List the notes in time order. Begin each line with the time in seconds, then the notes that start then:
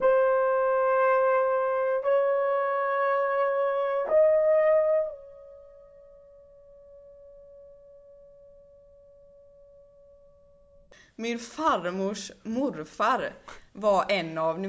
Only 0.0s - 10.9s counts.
0.00 C5
2.03 C#5
4.08 D#5
5.09 C#5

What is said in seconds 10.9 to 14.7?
min farmors morfar var en av, nu